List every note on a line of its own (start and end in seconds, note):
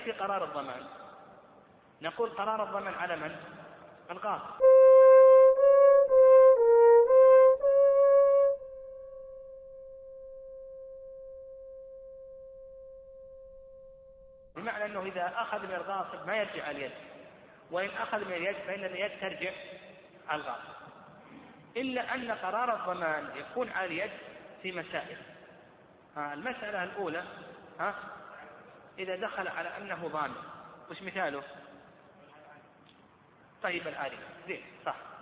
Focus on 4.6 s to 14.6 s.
4.60 5.55 C5
5.55 6.05 C#5
6.07 6.56 C5
6.56 7.06 A#4
7.06 7.56 C5
7.60 8.58 C#5
8.58 14.55 C5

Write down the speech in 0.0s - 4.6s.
في قرار الضمان. نقول قرار الضمان على من؟ الغاصب